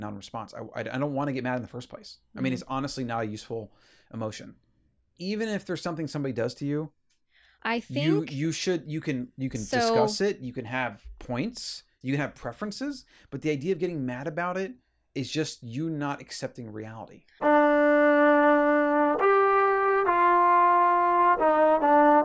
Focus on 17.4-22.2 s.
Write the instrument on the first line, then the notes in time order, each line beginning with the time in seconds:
trombone
17.42 D4
19.19 G4
20.06 F4
21.39 D#4
21.80 D4